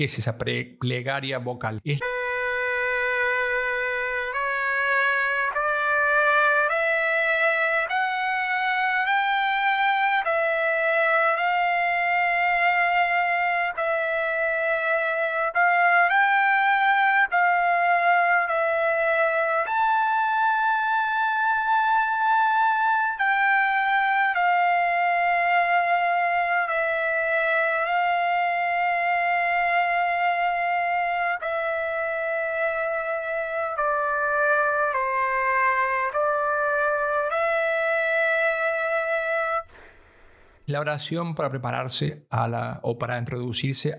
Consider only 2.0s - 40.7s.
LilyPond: \new Staff \with { instrumentName = "trumpet" } { \time 4/4 \tempo 4 = 51 b'2 cis''4 d''4 | e''4 fis''4 g''4 e''4 | f''2 e''4. f''8 | g''4 f''4 e''4 a''4~ |
a''2 g''4 f''4~ | f''4 e''4 f''2~ | f''4 e''2 d''4 | c''4 d''4 e''2 | }